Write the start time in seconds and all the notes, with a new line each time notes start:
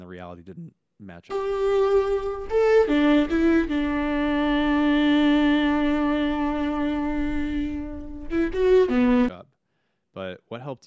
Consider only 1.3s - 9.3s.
1.30 G4
2.49 A4
2.88 D4
3.30 E4
3.68 D4
8.30 E4
8.53 F#4
8.89 B3